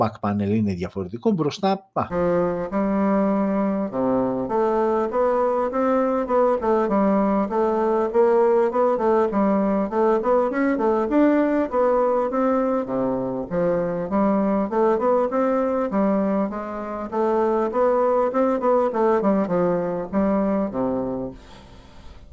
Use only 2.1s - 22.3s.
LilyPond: \new Staff \with { instrumentName = "bassoon" } { \time 4/4 \tempo 4 = 100 f4 g2 c4 | a4 b4 c'4 b8 a8 | g4 a4 ais4 b8 a8 | g4 a8 b8 cis'8 a8 d'4 |
b4 c'4 c4 f4 | g4 a8 b8 c'4 g4 | gis4 a4 b4 c'8 b8 | a8 g8 f4 g4 c4 | }